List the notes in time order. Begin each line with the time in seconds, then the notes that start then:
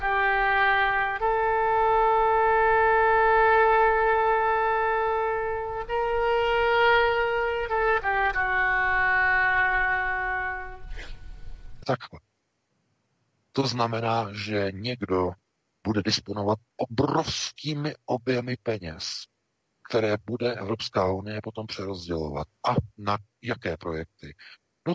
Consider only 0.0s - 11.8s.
0.00 G4
1.20 A4
5.88 A#4
7.69 A4
8.02 G4
8.33 F#4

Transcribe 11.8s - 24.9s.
takhle. To znamená, že někdo bude disponovat obrovskými objemy peněz, které bude Evropská unie potom přerozdělovat. A na jaké projekty? No